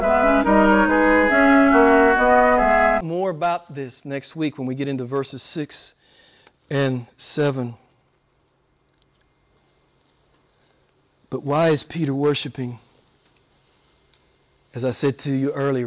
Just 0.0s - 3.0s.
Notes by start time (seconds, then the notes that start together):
0.00 G#3 B3 B4 E5
0.23 C#4
0.43 G3 D#4 A#4 D#5
0.69 C#5
0.86 G#3 G#4 B4
1.28 C#4 E5
1.71 A#3 F#4
2.16 B3 D#5
2.56 G#3 G#4 E5